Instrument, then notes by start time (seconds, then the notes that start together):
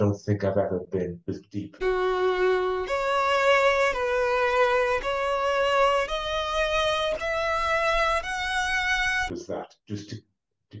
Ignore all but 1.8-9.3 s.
violin
1.80 F#4
2.87 C#5
3.93 B4
5.02 C#5
6.08 D#5
7.20 E5
8.22 F#5